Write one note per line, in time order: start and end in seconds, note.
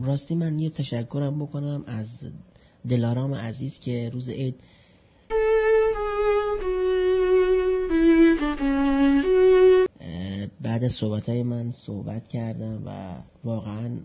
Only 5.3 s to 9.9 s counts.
5.30 5.94 A4
5.94 6.59 G#4
6.61 7.89 F#4
7.89 8.38 E4
8.39 8.55 D4
8.58 9.23 C#4
9.23 9.86 F#4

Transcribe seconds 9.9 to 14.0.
بعد از صحبت های من صحبت کردم و واقعا